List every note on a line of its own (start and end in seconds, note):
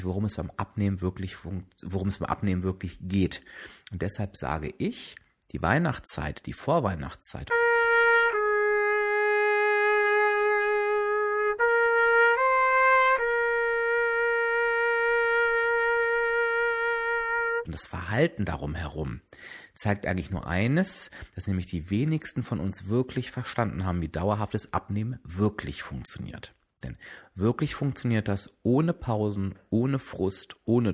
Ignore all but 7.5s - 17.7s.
7.50 8.31 A#4
8.33 11.57 G#4
11.59 12.36 A#4
12.36 13.18 C5
13.18 17.64 A#4